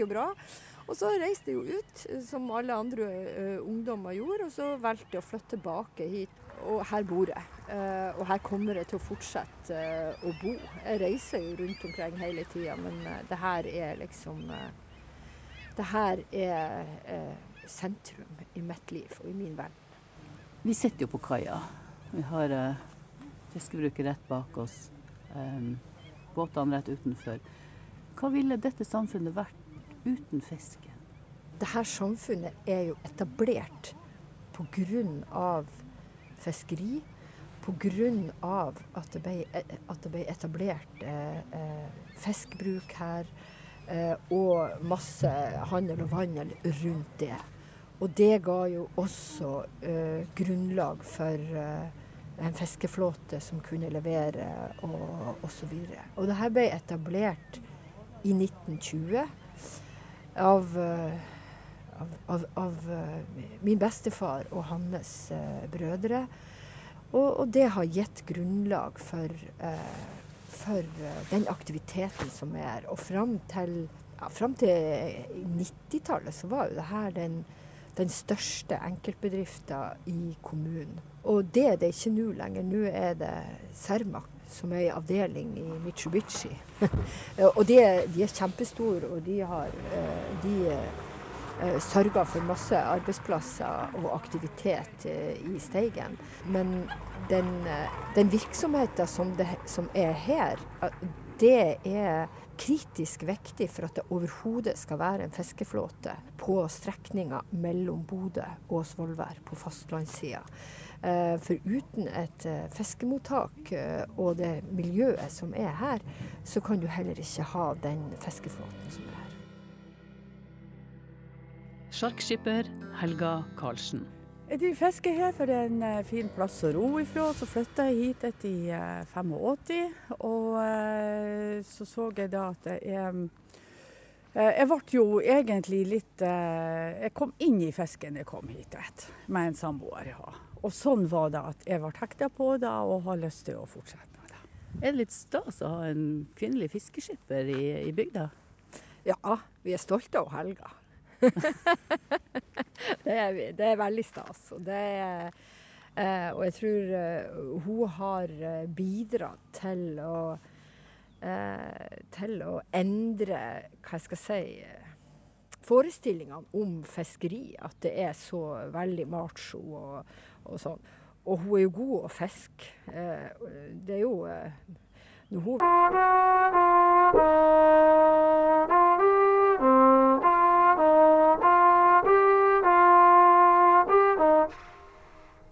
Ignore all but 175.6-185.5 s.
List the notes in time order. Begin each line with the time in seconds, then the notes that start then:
175.60 F4
175.91 F#4
176.52 F4
177.16 D#4
178.68 F4
178.98 G4
179.59 C4
180.22 F4
180.77 D#4
181.42 F4
182.05 G4
182.63 F4
183.88 G4
184.18 D#4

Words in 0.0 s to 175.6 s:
jo bra. Og så reiste jeg jo ut, som alle andre uh, ungdommer gjorde, og så valgte jeg å flytte tilbake hit. Og her bor jeg. Uh, og her kommer jeg til å fortsette uh, å bo. Jeg reiser jo rundt omkring hele tida, men det her er liksom Det her er sentrum i mitt liv og i min verden. Vi sitter jo på kaia. Vi har fiskebruket rett bak oss. Um, båtene rett utenfor. Hva ville dette samfunnet vært uten fisken? Dette samfunnet er jo etablert pga. fiskeri. Pga. At, det ble, at det ble etablert eh, eh, fiskbruk her. Eh, og masse handel og vandel rundt det. Og det ga jo også eh, grunnlag for eh, en fiskeflåte som kunne levere og osv. Og, og det her ble etablert i 1920 av, eh, av, av, av eh, min bestefar og hans uh, brødre. Og, og, det har gitt grunnlag for, for den aktiviteten som er. Og fram til, ja, til 90-tallet så var jo det her den den største enkeltbedriften i kommunen. Og det er det ikke nå lenger. Nå er det Cermaq, som er i avdeling i Mitsubishi. og de de er, kjempestore, og de har eh, de eh, sørger for masse arbeidsplasser og aktivitet eh, i Steigen. Men den, den virksomheten som, det, som er her, det er kritisk viktig for at det overhodet skal være en fiskeflåte på strekninga mellom Bodø og Svolvær på fastlandssida. Eh, for uten et eh, fiskemottak eh, og det miljøet som er her, så kan du heller ikke ha den fiskeflåten som er her. Sjarkskipper Helga Karlsen. Jeg driver fiske her for det er en eh, fin plass å ro ifra. Så flytta jeg hit etter 85, eh, og eh, så så jeg da at det er jeg ble jo egentlig litt Jeg kom inn i fisken jeg kom hit etter, med en samboer har. Og sånn var det at jeg ble hekta på det og har lyst til å fortsette med det. Er det litt stas å ha en kvinnelig fiskeskipper i, i bygda? Ja, vi er stolte av Helga. det, er, det, er, veldig stas. Og, det eh, og jeg tror eh, hun har eh, bidratt til å eh, til å endre hva jeg skal si forestillingene om fiskeri. At det er så veldig macho og, og sånn. Og hun er jo god å fiske. Eh, det er jo eh, når hun